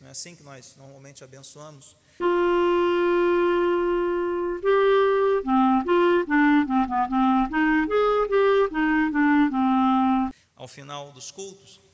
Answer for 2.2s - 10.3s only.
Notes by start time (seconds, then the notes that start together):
2.20 F4
4.62 G4
5.42 C4
5.84 F4
6.27 D4
6.66 C4
6.87 B3
7.08 C4
7.49 D#4
7.87 G#4
8.28 G4
8.70 D#4
9.10 D4
9.49 C4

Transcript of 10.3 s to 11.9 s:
ao final dos cultos?